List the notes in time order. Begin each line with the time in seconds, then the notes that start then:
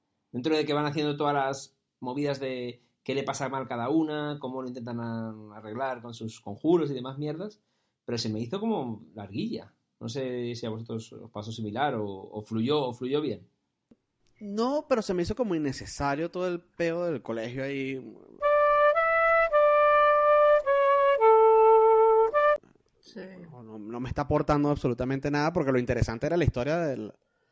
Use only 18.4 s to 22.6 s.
18.40 D5
18.93 E5
19.50 D5
20.63 C#5
21.17 A4
22.32 D5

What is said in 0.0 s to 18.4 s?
Dentro de que van haciendo todas las movidas de qué le pasa mal cada una, cómo lo intentan arreglar con sus conjuros y demás mierdas, pero se me hizo como larguilla. No sé si a vosotros os pasó similar o, o fluyó o fluyó bien. No, pero se me hizo como innecesario todo el peo del colegio ahí.